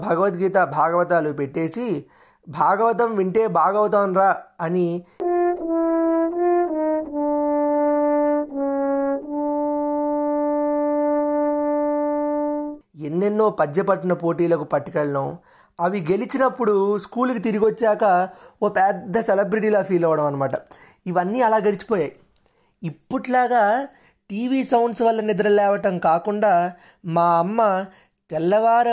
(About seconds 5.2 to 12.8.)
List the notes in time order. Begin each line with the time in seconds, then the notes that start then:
5.20 F4
5.59 E4
6.31 F4
6.68 D#4
7.05 D4
8.48 C#4
9.22 D4